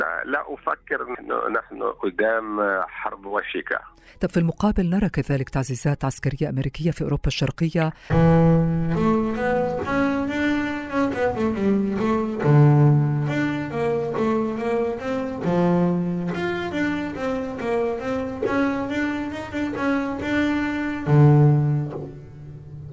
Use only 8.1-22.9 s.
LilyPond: \new Staff \with { instrumentName = "double bass" } { \time 4/4 \tempo 4 = 139 e2 a4 b4 | cis'4 d'4. cis'8 b8 a8 | g4 a4 d2 | d'4 ais4 a4 ais4 |
c'4 f2 f'4 | d'4 c'4 ais4 c'4 | cis'4 d'4 dis'8 d'8 cis'4 | d'2 d2 | }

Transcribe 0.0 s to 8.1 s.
لا, لا أفكر أنه نحن قدام حرب وشيكا طب في المقابل بالمقابل نرى كذلك تعزيزات عسكرية أمريكية في أوروبا الشرقية